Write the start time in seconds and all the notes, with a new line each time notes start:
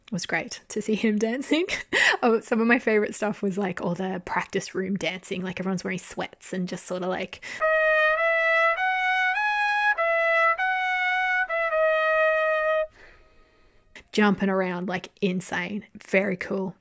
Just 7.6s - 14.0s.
7.60 D#5
8.16 E5
8.76 F#5
9.34 G#5
9.97 E5
10.57 F#5
11.48 E5
11.70 D#5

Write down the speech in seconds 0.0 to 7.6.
was great to see him dancing. oh, some of my favorite stuff was like all the practice room dancing, like everyone's wearing sweats and just sort of like